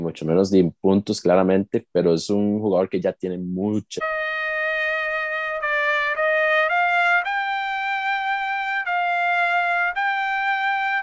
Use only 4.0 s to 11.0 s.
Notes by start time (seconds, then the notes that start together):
4.00 D#5
5.61 D5
6.15 D#5
6.69 F5
7.24 G5
8.85 F5
9.95 G5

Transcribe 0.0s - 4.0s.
mucho menos de puntos, claramente, pero es un jugador que ya tiene mucha